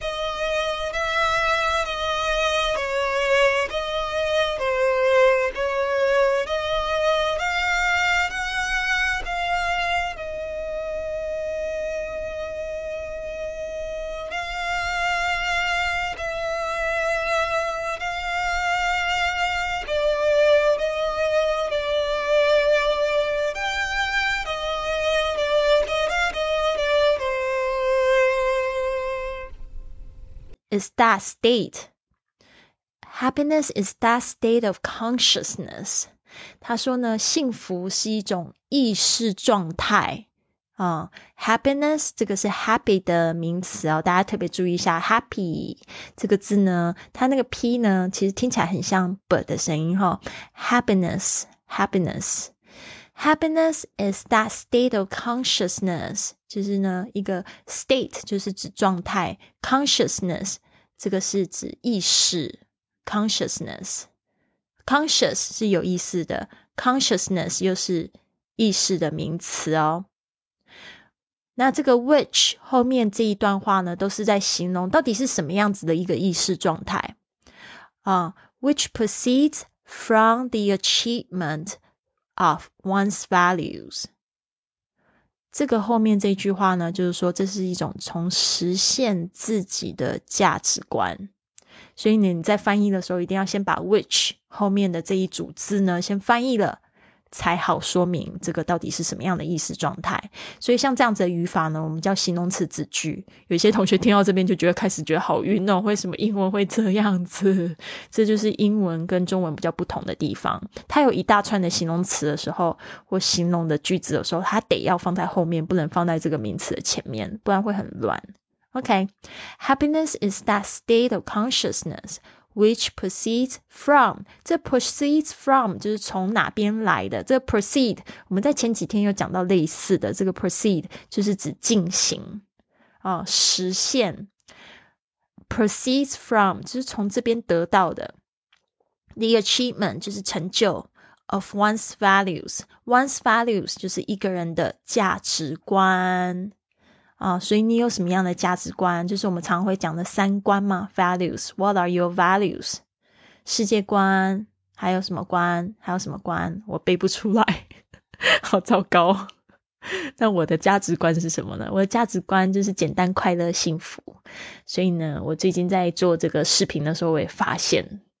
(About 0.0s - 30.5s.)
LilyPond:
\new Staff \with { instrumentName = "violin" } { \time 4/4 \tempo 4 = 65 dis''4 e''4 dis''4 cis''4 | dis''4 c''4 cis''4 dis''4 | f''4 fis''4 f''4 dis''4~ | dis''2.~ dis''8 f''8~ |
f''4. e''2 f''8~ | f''4. d''4 dis''4 d''8~ | d''4. g''4 dis''4 d''8 | dis''16 f''16 dis''8 d''8 c''2~ c''8 | }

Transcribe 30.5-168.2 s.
is that state. Happiness is that state of consciousness。” 他说呢，幸福是一种意识状态啊。Happiness 这个是 happy 的名词哦，大家特别注意一下。Happy 这个字呢，它那个 p 呢，其实听起来很像 b 的声音哈。Happiness，happiness。Happiness is that state of consciousness，就是呢一个 state 就是指状态，consciousness 这个是指意识，consciousness，conscious 是有意思的，consciousness 又是 意识的名词哦。那这个 which 后面这一段话呢，都是在形容到底是什么样子的一个意识状态 啊，which proceeds from the achievement。Of one's values，这个后面这句话呢，就是说这是一种从实现自己的价值观。所以你在翻译的时候，一定要先把 which 后面的这一组字呢，先翻译了，才好说明这个到底是什么样的意识状态。所以像这样子的语法呢，我们叫形容词子句。有些同学听到这边就觉得开始觉得好晕哦，为什么英文会这样子？这就是英文跟中文比较不同的地方。它有一大串的形容词的时候，或形容的句子的时候，它得要放在后面，不能放在这个名词的前面，不然会很乱。OK，happiness is that state of consciousness which proceeds from。这 proceeds from 就是从哪边来的。这 proceed 我们在前几天有讲到类似的，这个 proceed 就是指进行 啊，实现。proceeds from 就是从这边得到的。The achievement 就是成就 of one's values。one's values 就是一个人的价值观。啊，所以你有什么样的价值观？就是我们常会讲的三观嘛，values。What are your values？世界观还有什么观？还有什么观？我背不出来，好糟糕。那我的价值观是什么呢？我的价值观就是简单、快乐、幸福。所以呢，我最近在做这个视频的时候，我也发现